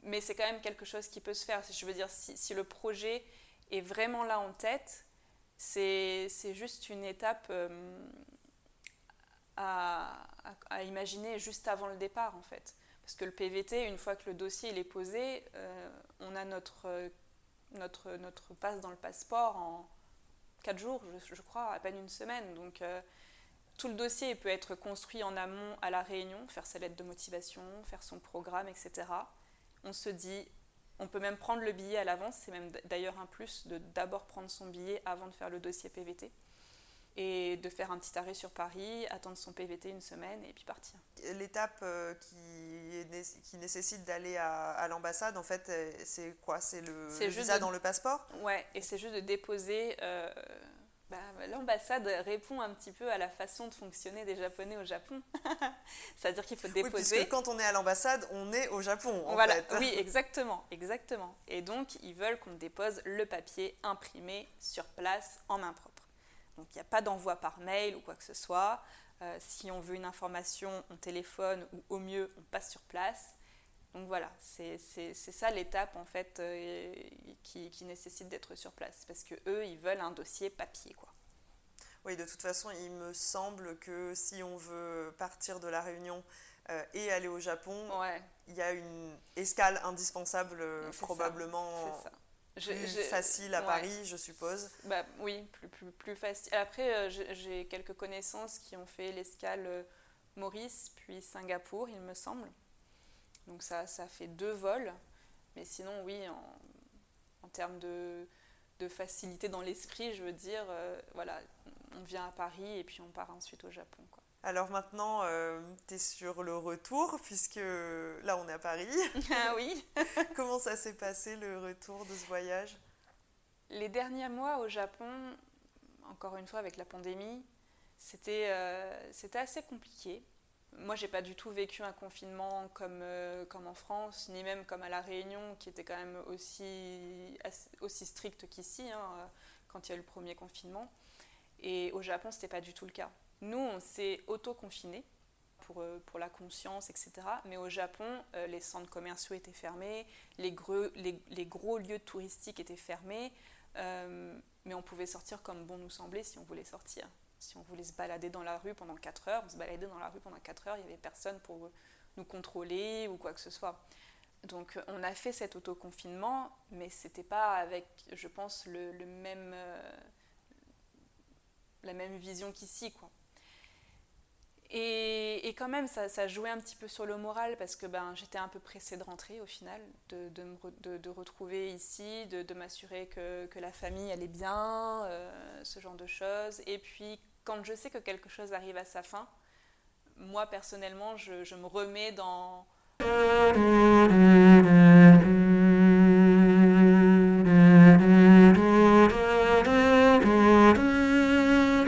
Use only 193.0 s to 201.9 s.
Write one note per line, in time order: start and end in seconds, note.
193.00 193.54 A#3
193.54 194.10 G#3
194.10 194.64 F#3
194.64 195.19 F3
195.23 197.44 F#3
197.44 197.99 F3
197.99 198.55 F#3
198.55 199.10 G#3
199.10 199.65 A#3
199.65 200.20 C4
200.23 200.75 G#3
200.75 201.86 C#4